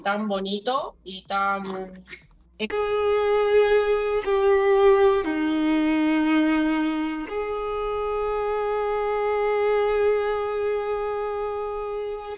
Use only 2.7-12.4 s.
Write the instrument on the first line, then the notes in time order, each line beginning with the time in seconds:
violin
2.70 G#4
4.24 G4
5.24 D#4
7.28 G#4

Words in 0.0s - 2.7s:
tan bonito y tan... Es